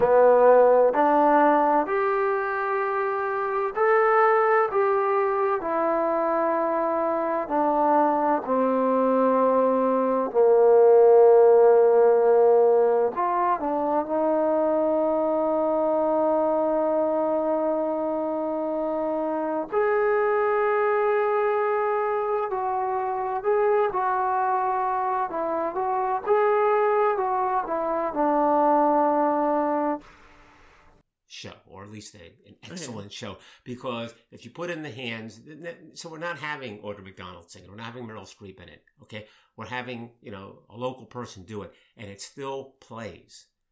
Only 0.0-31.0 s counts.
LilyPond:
\new Staff \with { instrumentName = "trombone" } { \time 4/4 \tempo 4 = 64 b4 d'4 g'2 | a'4 g'4 e'2 | d'4 c'2 ais4~ | ais2 f'8 d'8 dis'4~ |
dis'1~ | dis'4 gis'2. | fis'4 gis'8 fis'4. e'8 fis'8 | gis'4 fis'8 e'8 d'2 | }